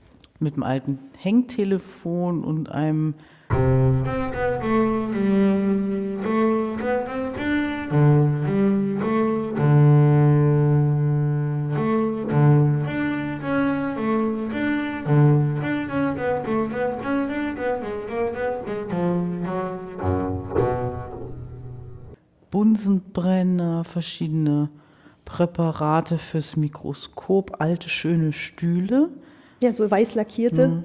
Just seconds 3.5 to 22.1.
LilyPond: \new Staff \with { instrumentName = "double bass" } { \time 4/4 \tempo 4 = 109 c4 c'8 b8 a4 g4~ | g4 a4 b8 c'8 d'4 | d4 g4 a4 d4~ | d2. a4 |
d4 d'4 cis'4 a4 | d'4 d4 d'8 cis'8 b8 a8 | b8 cis'8 d'8 b8 gis8 ais8 b8 gis8 | f4 fis4 fis,4 b,4 | }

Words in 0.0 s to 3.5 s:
Mit einem alten Hängtelefon und einem